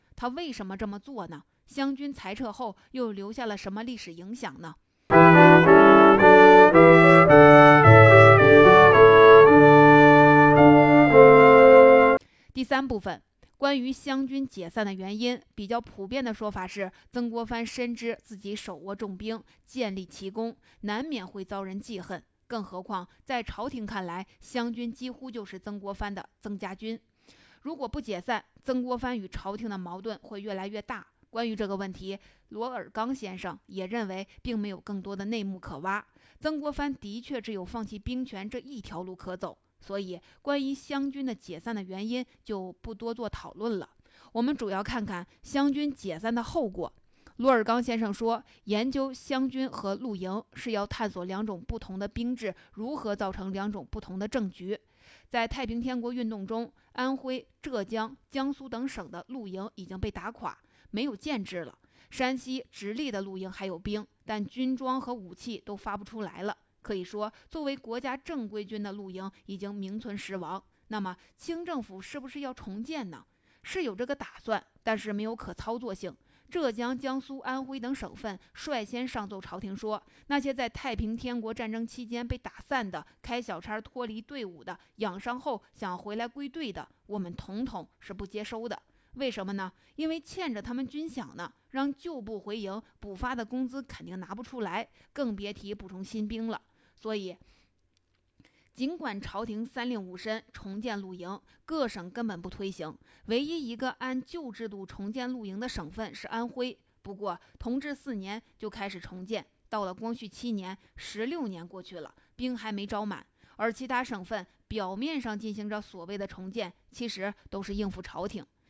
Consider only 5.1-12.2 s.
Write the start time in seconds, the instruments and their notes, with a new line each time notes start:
5.10 tuba E3, trombone E4, horn G4, trumpet B4
5.33 trombone D4, horn F#4
5.64 tuba G3, trombone C#4, horn E4, trumpet A4
6.18 tuba F#3, trombone D4, horn A4, trumpet D5
6.71 tuba E3, trombone G4, horn B4, trumpet E5
7.00 horn C#5
7.25 tuba D3, trombone A4, horn D5, trumpet F#5
7.83 tuba A2, horn C#5, trumpet E5
8.09 trombone G4
8.37 tuba D3, horn A4, trumpet D5
8.64 tuba F#3, trombone F#4
8.92 tuba A3, trombone E4, trumpet C#5
9.45 tuba D3, trombone D4, trumpet D5
10.55 tuba D4, trumpet F5
11.10 tuba A3, trombone C4, horn C5